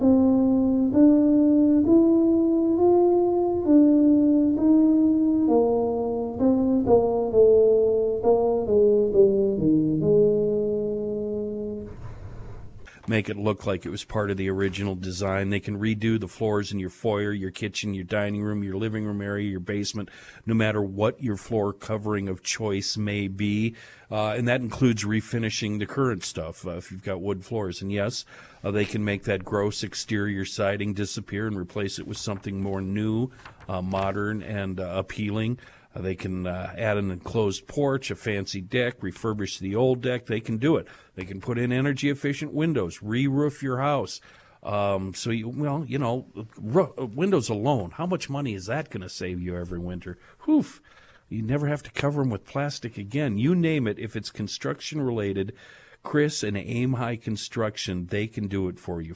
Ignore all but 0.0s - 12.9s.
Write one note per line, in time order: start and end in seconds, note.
0.00 0.91 C4
0.93 1.83 D4
1.86 2.77 E4
2.77 3.65 F4
3.65 4.56 D4
4.57 5.48 D#4
5.48 6.38 A#3
6.39 6.84 C4
6.86 7.31 A#3
7.31 8.22 A3
8.23 8.66 A#3
8.66 9.12 G#3
9.13 9.57 G3
9.57 10.00 D#3
10.00 11.82 G#3